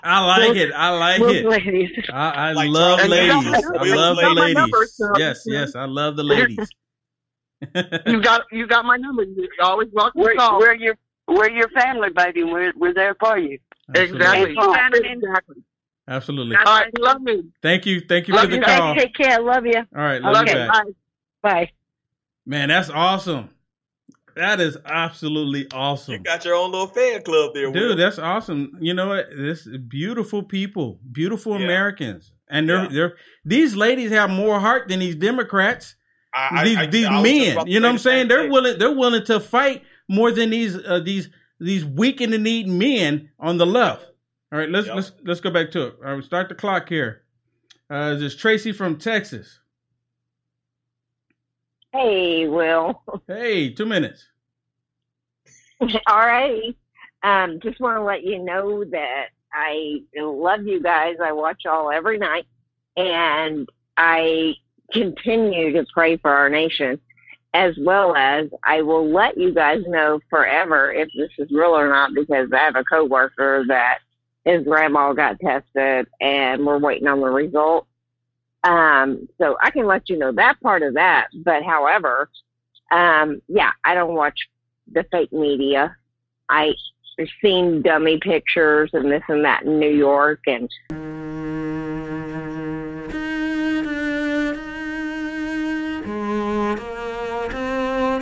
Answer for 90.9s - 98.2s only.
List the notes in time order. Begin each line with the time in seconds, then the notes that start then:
90.90 D#3
93.11 D#4
93.84 D4
94.55 D#4
96.05 G#3
96.77 A#3
97.52 C4